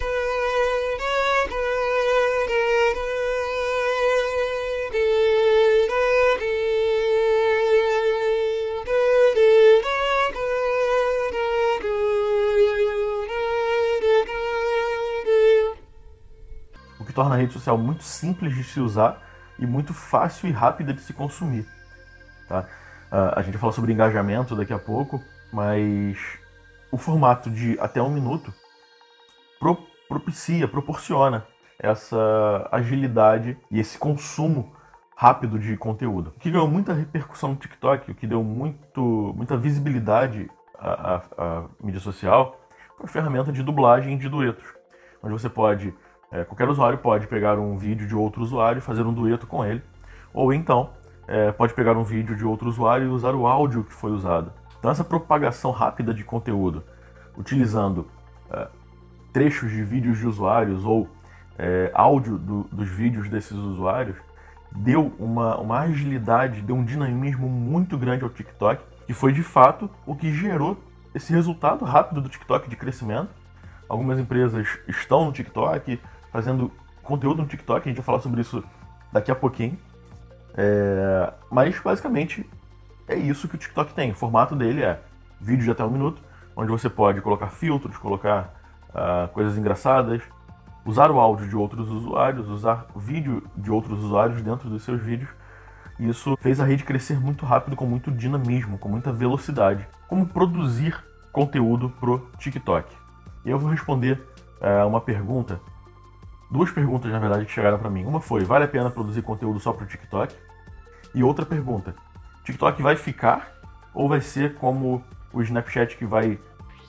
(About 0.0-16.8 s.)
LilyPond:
\new Staff \with { instrumentName = "violin" } { \time 4/4 \tempo 4 = 122 b'2 cis''4 b'4~ | b'4 ais'4 b'2~ | b'2 a'2 | b'4 a'2.~ |
a'2 b'4 a'4 | cis''4 b'2 ais'4 | gis'2. ais'4~ | ais'8 a'8 ais'2 a'4 | }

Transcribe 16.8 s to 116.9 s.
o que torna a rede social muito simples de se usar e muito fácil e rápida de se consumir. Tá? Uh, a gente vai falar sobre engajamento daqui a pouco, mas o formato de até um minuto pro, propicia, proporciona essa agilidade e esse consumo rápido de conteúdo. O que ganhou muita repercussão no TikTok, o que deu muito, muita visibilidade à, à, à mídia social, foi a ferramenta de dublagem de duetos, onde você pode é, qualquer usuário pode pegar um vídeo de outro usuário e fazer um dueto com ele, ou então é, pode pegar um vídeo de outro usuário e usar o áudio que foi usado. Então, essa propagação rápida de conteúdo, utilizando é, trechos de vídeos de usuários ou é, áudio do, dos vídeos desses usuários, deu uma, uma agilidade, deu um dinamismo muito grande ao TikTok, que foi de fato o que gerou esse resultado rápido do TikTok de crescimento. Algumas empresas estão no TikTok, fazendo conteúdo no TikTok, a gente vai falar sobre isso daqui a pouquinho. É, mas basicamente é isso que o TikTok tem. O formato dele é vídeo de até um minuto, onde você pode colocar filtros, colocar uh, coisas engraçadas, usar o áudio de outros usuários, usar vídeo de outros usuários dentro dos seus vídeos. Isso fez a rede crescer muito rápido, com muito dinamismo, com muita velocidade. Como produzir conteúdo pro TikTok? E eu vou responder uh, uma pergunta duas perguntas, na verdade, que chegaram para mim. Uma foi: vale a pena produzir conteúdo só para o TikTok? E outra pergunta: TikTok vai ficar ou vai ser como o Snapchat que vai